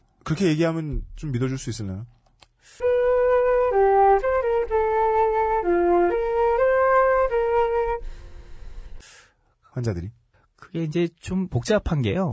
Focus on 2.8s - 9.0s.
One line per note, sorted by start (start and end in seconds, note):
2.80 3.71 B4
3.71 4.19 G4
4.22 4.41 C5
4.41 4.65 A#4
4.69 5.63 A4
5.63 6.10 F4
6.10 6.57 A#4
6.57 7.29 C5
7.29 8.01 A#4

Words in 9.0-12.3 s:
환자들이. 그게 이제 좀 복잡한 게요.